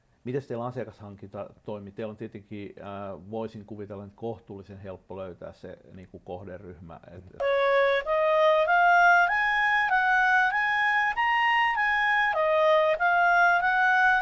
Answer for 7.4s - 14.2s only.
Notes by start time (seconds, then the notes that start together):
7.40 C#5
8.05 D#5
8.66 F5
9.28 G#5
9.89 F#5
10.51 G#5
11.15 A#5
11.75 G#5
12.33 D#5
12.98 F5
13.61 F#5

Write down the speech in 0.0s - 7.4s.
Miten teillä asiakashankinta toimii? Teillä on tietenkin, äh, voisin kuvitella, että kohtuullisen helppo löytää se niin kuin kohderyhmä, että